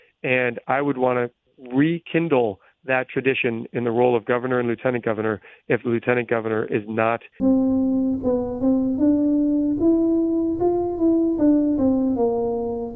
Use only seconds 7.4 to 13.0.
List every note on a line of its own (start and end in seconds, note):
7.40 8.19 C4
8.23 8.61 B3
8.61 8.98 C4
8.98 9.76 D4
9.80 10.59 E4
10.59 10.97 F4
10.97 11.37 E4
11.38 11.77 D4
11.77 12.15 C4
12.15 12.94 A#3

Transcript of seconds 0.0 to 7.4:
and I would want to rekindle that tradition in the role of governor and lieutenant governor if the lieutenant governor is not